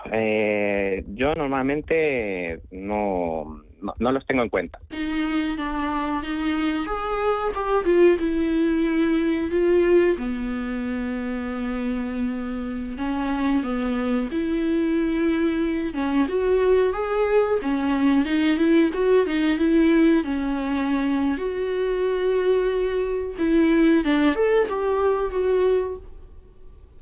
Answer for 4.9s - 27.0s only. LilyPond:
\new Staff \with { instrumentName = "viola" } { \time 4/4 \tempo 4 = 91 dis'4 d'4 dis'4 gis'4 | g'8 f'8 e'2 f'4 | b1~ | b16 cis'4 b4 e'4.~ e'16~ |
e'8. cis'8 fis'4 gis'4 cis'8.~ | cis'16 dis'8 e'8 fis'8 dis'8 e'4 cis'8.~ | cis'4 fis'2. | e'4 d'8 a'8 g'4 fis'4 | }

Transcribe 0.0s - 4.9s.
eh, yo normalmente no, no, los tengo en cuenta.